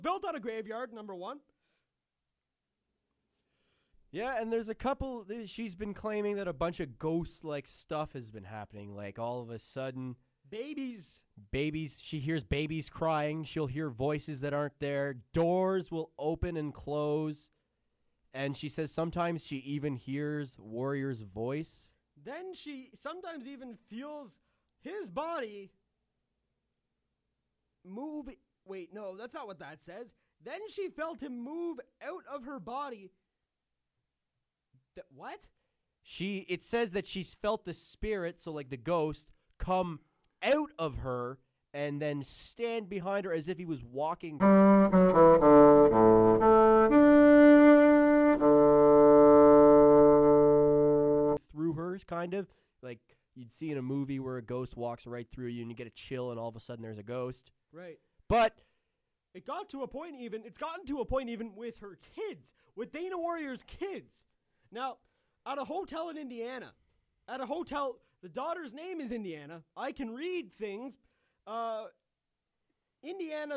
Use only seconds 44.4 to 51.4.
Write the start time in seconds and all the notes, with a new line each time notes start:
44.40 G3
44.91 F#3
45.13 E3
45.40 D3
45.89 A2
46.39 A3
46.89 D4
48.39 D3